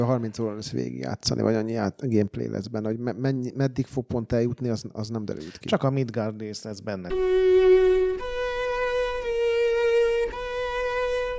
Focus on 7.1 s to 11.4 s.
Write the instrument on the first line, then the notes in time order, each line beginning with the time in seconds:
viola
7.10 F#4
8.19 B4
9.22 A#4
10.31 B4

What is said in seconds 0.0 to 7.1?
30 óra lesz végigjátszani, vagy annyi ját, gameplay lesz benne, hogy me- mennyi, meddig fog pont eljutni, az, az nem derült ki. csak a Midgard rész lesz benne.